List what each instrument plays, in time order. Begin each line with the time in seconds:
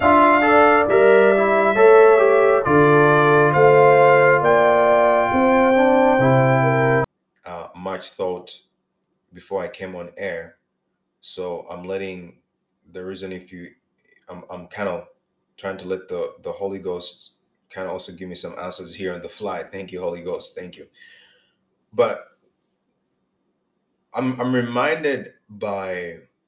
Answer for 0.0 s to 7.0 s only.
0.00 tuba D4, trombone F4, horn E5, trumpet F5
0.41 trombone A4, horn D5
0.88 tuba G3, trombone A#4, trumpet E5
1.36 trombone E4
1.75 tuba A3, trombone A4, horn C#5
2.17 trombone G4
2.63 tuba D3, trombone F4, horn A4, trumpet D5
3.52 tuba A3, horn C5, trumpet F5
4.41 tuba A#3, horn D5, trumpet G5
5.32 tuba C4, horn C5
5.74 trombone D4
6.18 tuba C3, trombone E4
6.62 horn A#4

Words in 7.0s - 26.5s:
uh, much thought before I came on air, so I'm letting the reason if you I'm I'm kind of trying to let the the Holy Ghost kind of also give me some answers here on the fly. Thank you, Holy Ghost. Thank you. But I'm I'm reminded by